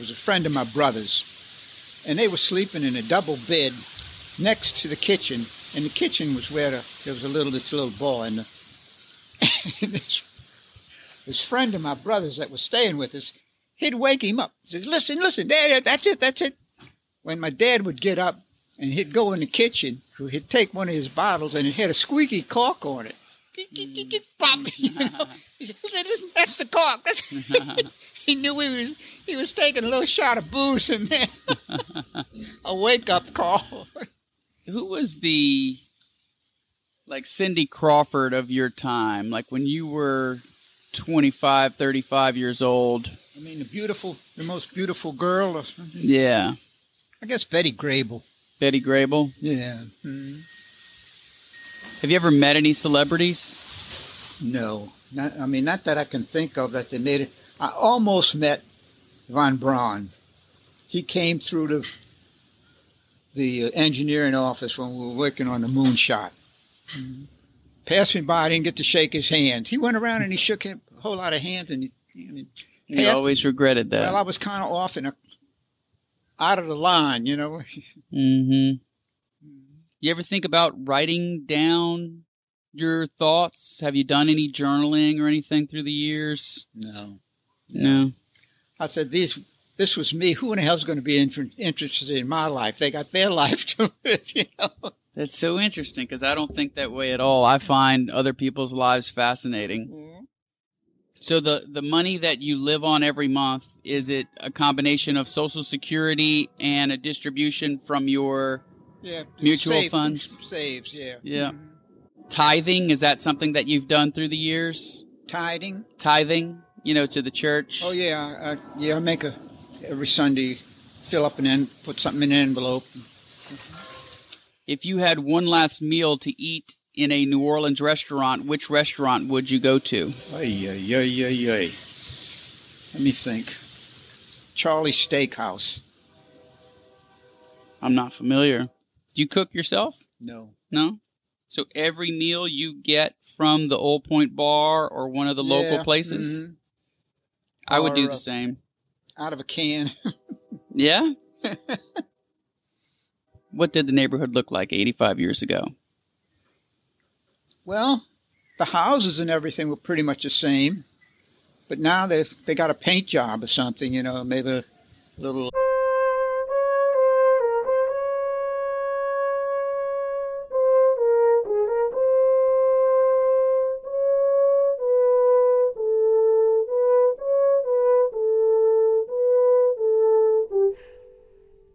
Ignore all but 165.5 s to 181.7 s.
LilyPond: \new Staff \with { instrumentName = "horn" } { \time 4/4 \tempo 4 = 126 c''2 cis''4 c''4 | ais'8 c''8 cis''2.~ | cis''2~ cis''8 c''4 ais'8~ | ais'8 gis'8 ais'8 c''2~ c''8~ |
c''4. cis''2 b'8~ | b'4. a'2 b'8~ | b'8 cis''4 b'4 a'4.~ | a'8 b'4. a'4. g'8 | }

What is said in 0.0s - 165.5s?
was a friend of my brother's, and they were sleeping in a double bed next to the kitchen. And the kitchen was where the, there was a little this little bar, and, the, and this this friend of my brother's that was staying with us, he'd wake him up. He says, "Listen, listen, Dad, that's it, that's it." When my dad would get up, and he'd go in the kitchen. He'd take one of his bottles, and it had a squeaky cork on it. Pop, you know? He said, "Listen, that's the cork." That's he knew he was he was taking a little shot of booze in there. a wake up call. Who was the like Cindy Crawford of your time? Like when you were 25, 35 years old. I mean, the beautiful, the most beautiful girl. Yeah. I guess Betty Grable. Betty Grable. Yeah. Mm. Have you ever met any celebrities? No. Not, I mean, not that I can think of that they made it. I almost met Von Braun. He came through the the engineering office when we were working on the moonshot. Mm-hmm. Passed me by, I didn't get to shake his hand. He went around and he shook a whole lot of hands, and he, he, he always regretted that. Well, I was kind of off in a out of the line, you know. mm-hmm. You ever think about writing down your thoughts? Have you done any journaling or anything through the years? No. No. I said, these, this was me. Who in the hell's going to be in, interested in my life? They got their life to live, you know. That's so interesting because I don't think that way at all. I find other people's lives fascinating. Mm-hmm. So the the money that you live on every month is it a combination of Social Security and a distribution from your yeah, mutual save, funds? Saves, yeah. Yeah. Mm-hmm. Tithing is that something that you've done through the years? Tithing. Tithing, you know, to the church. Oh yeah, uh, yeah. I make a every Sunday, fill up an en- put something in an envelope. If you had one last meal to eat in a New Orleans restaurant, which restaurant would you go to? Ay, ay, ay, ay, ay. Let me think. Charlie Steakhouse. I'm not familiar. Do you cook yourself? No. No? So every meal you get from the Old Point Bar or one of the Yeah, local places? mhm. I would do the same. Out of a can. Yeah? what did the neighborhood look like 85 years ago? well, the houses and everything were pretty much the same, but now they've they got a paint job or something. You know, maybe a little